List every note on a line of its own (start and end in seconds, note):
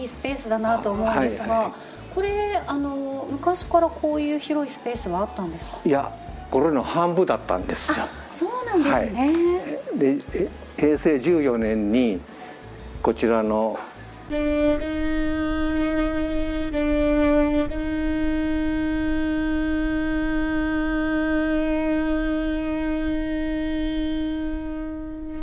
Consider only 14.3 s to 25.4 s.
14.30 14.78 D4
14.80 16.71 D#4
16.71 17.68 D4
17.69 25.42 D#4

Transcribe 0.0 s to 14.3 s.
いスペースだなと思うんですが、これあの昔からこういう広いスペースはあったんですか？いやこれの半分だったんですよ。そうなんですね、はい、で平成14年に こちらの